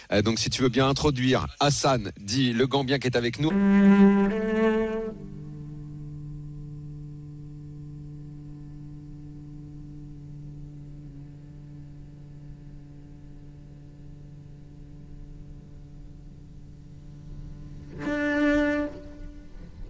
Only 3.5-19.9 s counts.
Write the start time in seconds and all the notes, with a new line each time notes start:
3.50 G3
4.29 A3
5.10 D3
18.05 D4